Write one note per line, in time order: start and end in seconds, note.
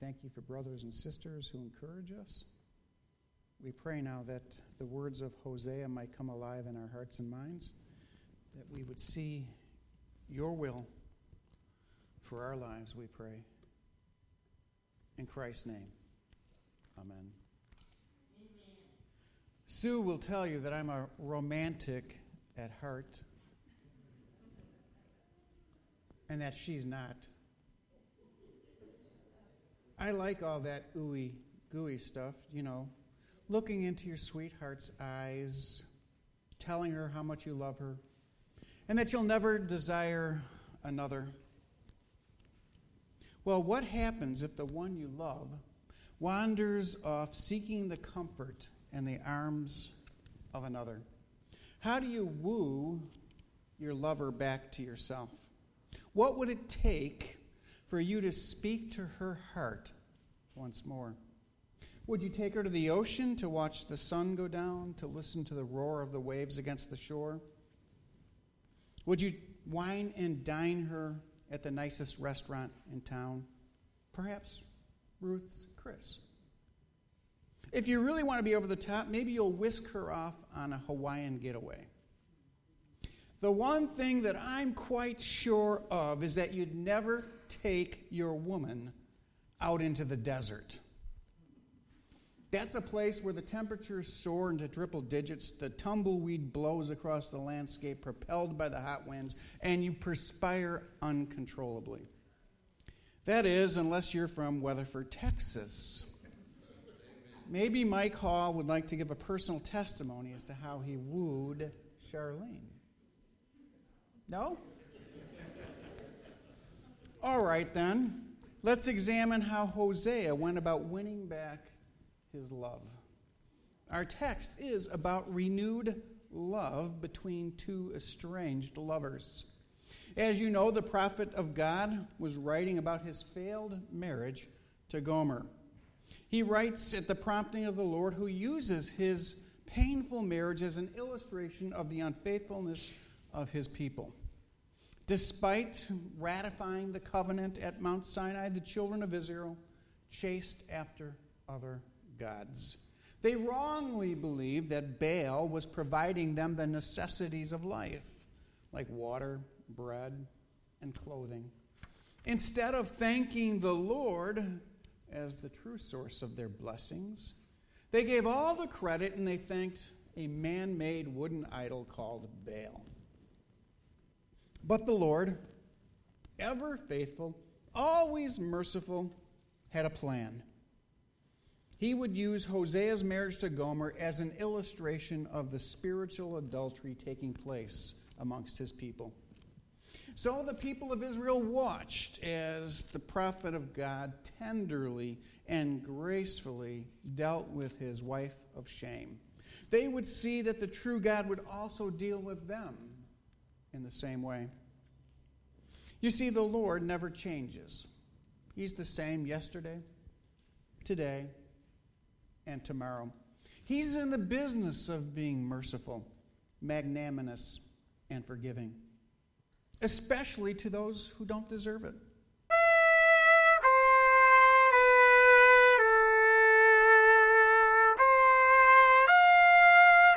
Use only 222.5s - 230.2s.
222.50 223.59 E5
223.63 224.72 C5
224.72 225.78 B4
225.78 227.96 A4
227.98 229.07 C5
229.07 230.16 F5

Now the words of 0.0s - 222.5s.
thank you for brothers and sisters who encourage us. We pray now that the words of Hosea might come alive in our hearts and minds, that we would see your will for our lives, we pray. In Christ's name, amen. amen. Sue will tell you that I'm a romantic at heart, and that she's not. I like all that ooey gooey stuff, you know, looking into your sweetheart's eyes, telling her how much you love her, and that you'll never desire another. Well, what happens if the one you love wanders off seeking the comfort and the arms of another? How do you woo your lover back to yourself? What would it take for you to speak to her heart once more? Would you take her to the ocean to watch the sun go down, to listen to the roar of the waves against the shore? Would you wine and dine her at the nicest restaurant in town? Perhaps Ruth's Chris. If you really want to be over the top, maybe you'll whisk her off on a Hawaiian getaway. The one thing that I'm quite sure of is that you'd never take your woman out into the desert. That's a place where the temperatures soar into triple digits, the tumbleweed blows across the landscape, propelled by the hot winds, and you perspire uncontrollably. That is, unless you're from Weatherford, Texas. Maybe Mike Hall would like to give a personal testimony as to how he wooed Charlene. No? All right, then. Let's examine how Hosea went about winning back his love. Our text is about renewed love between two estranged lovers. As you know, the prophet of God was writing about his failed marriage to Gomer. He writes at the prompting of the Lord, who uses his painful marriage as an illustration of the unfaithfulness of his people. Despite ratifying the covenant at Mount Sinai, the children of Israel chased after other gods. They wrongly believed that Baal was providing them the necessities of life, like water, bread, and clothing. Instead of thanking the Lord as the true source of their blessings, they gave all the credit and they thanked a man made wooden idol called Baal. But the Lord, ever faithful, always merciful, had a plan he would use Hosea's marriage to Gomer as an illustration of the spiritual adultery taking place amongst his people. So the people of Israel watched as the prophet of God tenderly and gracefully dealt with his wife of shame. They would see that the true God would also deal with them in the same way. You see, the Lord never changes. He's the same yesterday, today, and tomorrow. He's in the business of being merciful, magnanimous, and forgiving, especially to those who don't deserve it.